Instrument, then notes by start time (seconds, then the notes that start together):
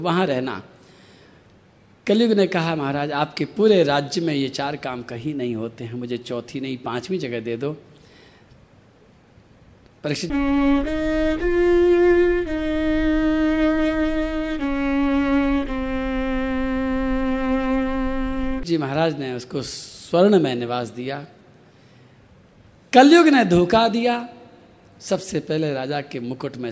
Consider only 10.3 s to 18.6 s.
viola
10.30 C#4
10.84 D#4
11.40 F4
12.46 D#4
14.59 C#4
15.66 C4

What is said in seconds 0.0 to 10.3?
वहाँ रहना। कलयुग ने कहा, महाराज, आपके पूरे राज्य में ये चार काम कहीं नहीं होते हैं। मुझे चौथी नहीं, पांचवी जगह दे दो। परीक्षित